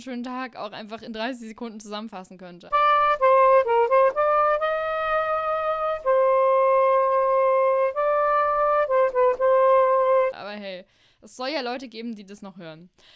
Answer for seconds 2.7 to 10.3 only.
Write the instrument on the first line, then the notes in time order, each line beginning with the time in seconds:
saxophone
2.71 D5
3.19 C5
3.64 A#4
3.88 C5
4.14 D5
4.59 D#5
6.04 C5
7.93 D5
8.87 C5
9.12 B4
9.38 C5